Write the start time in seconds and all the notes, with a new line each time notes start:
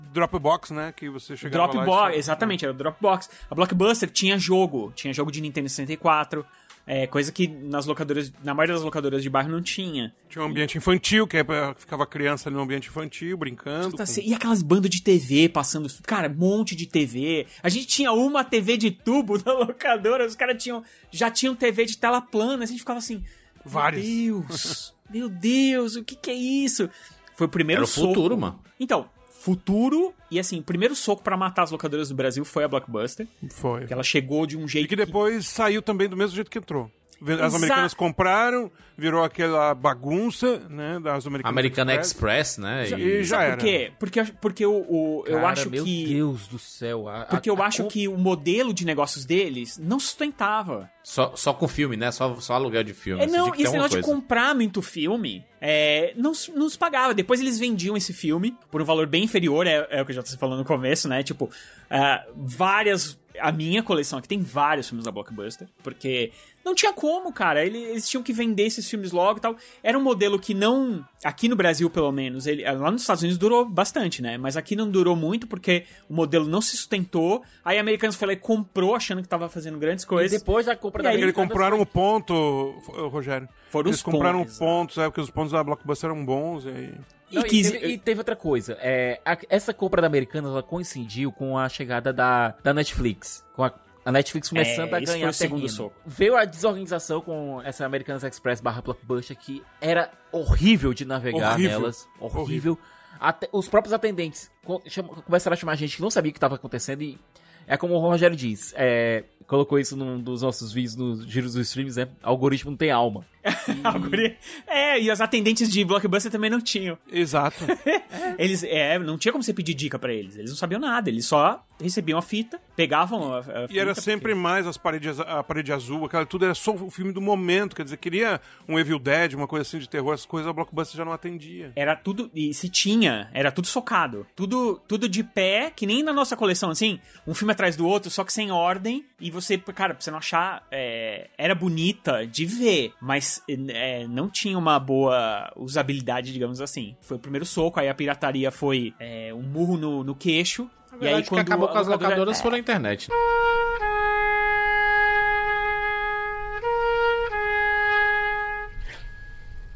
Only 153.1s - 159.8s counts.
153.10 A#4
153.79 G#4
156.62 A#4
157.30 G#4